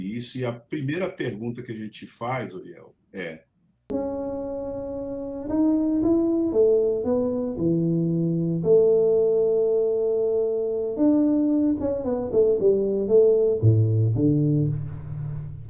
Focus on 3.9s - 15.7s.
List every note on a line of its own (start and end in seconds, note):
3.90 5.48 C#4
5.49 6.01 D#4
6.02 6.52 E4
6.52 7.04 A3
7.04 7.57 B3
7.57 8.62 E3
8.63 10.96 A3
10.96 11.75 D4
11.79 12.04 C#4
12.04 12.30 B3
12.32 12.58 A3
12.59 13.07 G3
13.07 13.60 A3
13.61 14.14 A2
14.15 14.68 D3